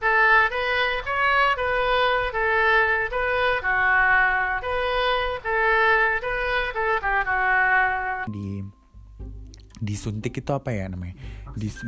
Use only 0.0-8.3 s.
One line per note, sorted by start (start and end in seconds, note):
0.01 0.50 A4
0.50 1.02 B4
1.05 1.57 C#5
1.57 2.33 B4
2.33 3.10 A4
3.11 3.62 B4
3.62 4.62 F#4
4.62 5.39 B4
5.44 6.21 A4
6.22 6.73 B4
6.74 7.00 A4
7.02 7.24 G4
7.24 8.27 F#4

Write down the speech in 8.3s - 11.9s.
di disuntik itu apa ya namanya? Di